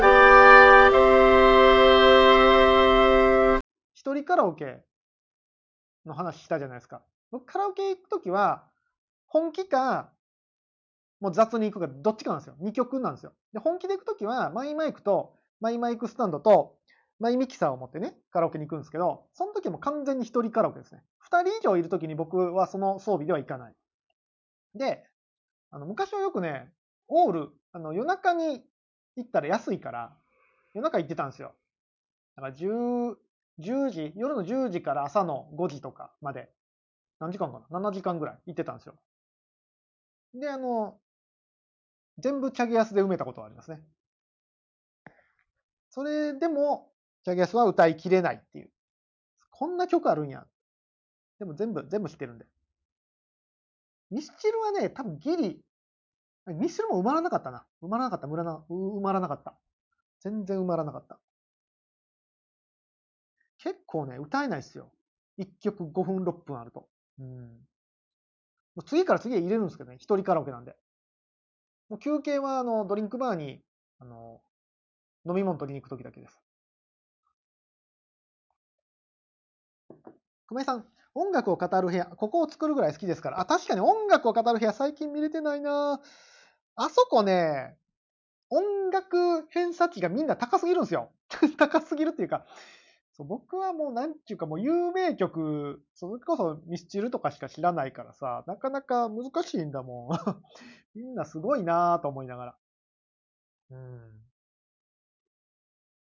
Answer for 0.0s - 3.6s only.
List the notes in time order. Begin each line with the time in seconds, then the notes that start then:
0.00 B3 G4 D5 G5
0.91 C4 C5 E5